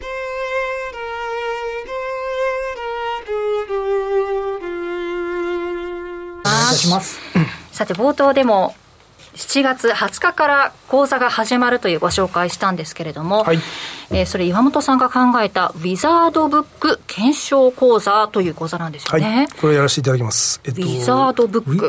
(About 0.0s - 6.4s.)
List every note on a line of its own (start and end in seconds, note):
0.01 0.92 C5
0.92 1.84 A#4
1.87 2.75 C5
2.75 3.21 A#4
3.26 3.68 G#4
3.68 4.60 G4
4.60 6.44 F4